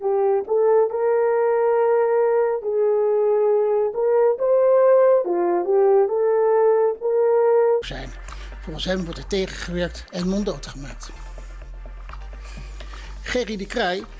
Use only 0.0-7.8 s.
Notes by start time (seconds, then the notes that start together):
0.00 G4
0.47 A4
0.89 A#4
2.62 G#4
3.94 A#4
4.38 C5
5.25 F4
5.65 G4
6.08 A4
7.00 A#4